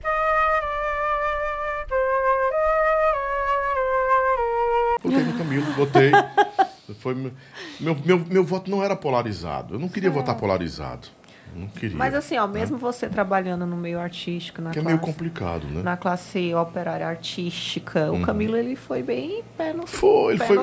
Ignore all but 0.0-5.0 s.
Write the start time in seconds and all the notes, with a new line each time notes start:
0.03 D#5
0.61 D5
1.90 C5
2.51 D#5
3.13 C#5
3.74 C5
4.36 A#4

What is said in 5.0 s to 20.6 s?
Votei no Camilo, votei. Foi meu, meu, meu, meu voto não era polarizado. Eu não queria votar polarizado. Não queria. Mas assim, ó, mesmo você trabalhando no meio artístico, na que é classe, meio complicado, né? na classe operária artística, o Camilo ele foi bem pé no, Foi, pé foi- no